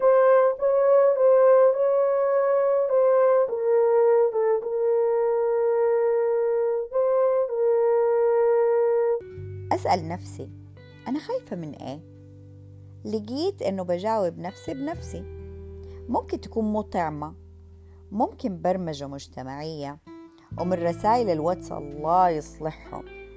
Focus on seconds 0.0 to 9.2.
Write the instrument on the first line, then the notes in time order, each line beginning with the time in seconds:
horn
0.00 C5
0.58 C#5
1.16 C5
1.73 C#5
2.89 C5
3.49 A#4
4.32 A4
4.62 A#4
6.91 C5
7.48 A#4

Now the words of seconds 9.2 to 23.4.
أسأل نفسي أنا خايفة من إيه؟ لقيت إنه بجاوب نفسي بنفسي. ممكن تكون مطعمة ممكن برمجة مجتمعية. ومن رسائل الواتس الله يصلحهم.